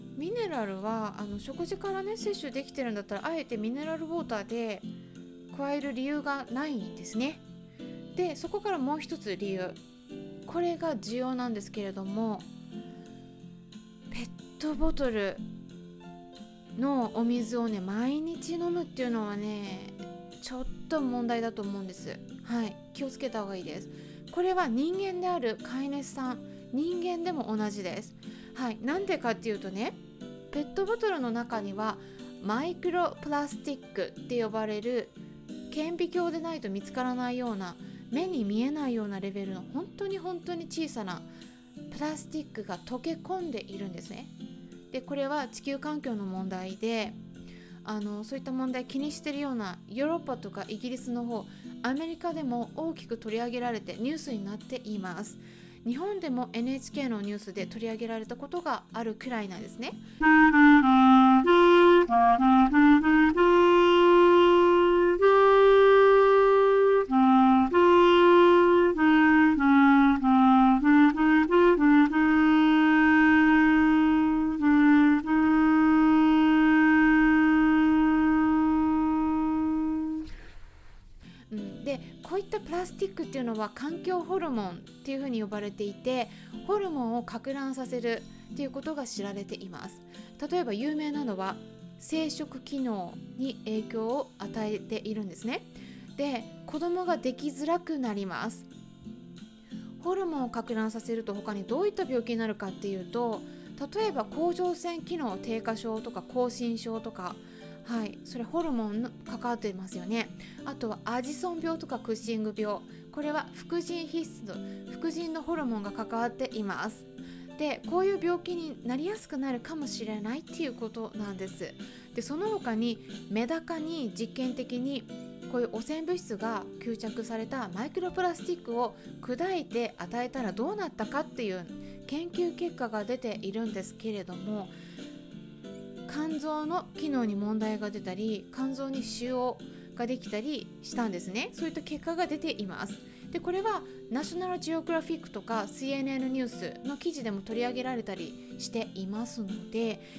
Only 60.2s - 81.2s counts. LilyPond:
\new Staff \with { instrumentName = "clarinet" } { \time 4/4 \tempo 4 = 96 dis'8 d'8 c'4 f'4 ais8 c'8 | d'8 dis'8 f'2. | g'2. c'4 | f'2 dis'4 cis'4 |
c'4 d'8 dis'8 f'8 d'8 dis'4~ | dis'2. d'4 | dis'1~ | dis'1 | }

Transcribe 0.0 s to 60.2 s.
ミネラルはあの食事からね摂取できてるんだったらあえてミネラルウォーターで加える理由がないんですね。でそこからもう一つ理由。これが重要なんですけれどもペットボトルのお水をね毎日飲むっていうのはねちょっと問題だと思うんです。はい。気をつけた方がいいです。これは人間である飼い主さん人間でも同じです。はい。なんでかっていうとねペットボトルの中にはマイクロプラスチックって呼ばれる顕微鏡でないと見つからないような目に見えないようなレベルの本当に本当に小さなプラスチックが溶け込んでいるんですね。でこれは地球環境の問題であのそういった問題気にしてるようなヨーロッパとかイギリスの方アメリカでも大きく取り上げられてニュースになっています。日本でも NHK のニュースで取り上げられたことがあるくらいなんですね、